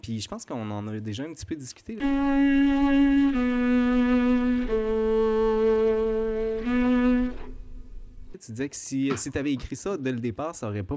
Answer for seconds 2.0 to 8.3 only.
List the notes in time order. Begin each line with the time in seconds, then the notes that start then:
2.00 C#4
3.33 B3
4.68 A3
6.64 B3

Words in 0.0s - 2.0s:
Puis je pense qu'on en a déjà un petit peu discuté.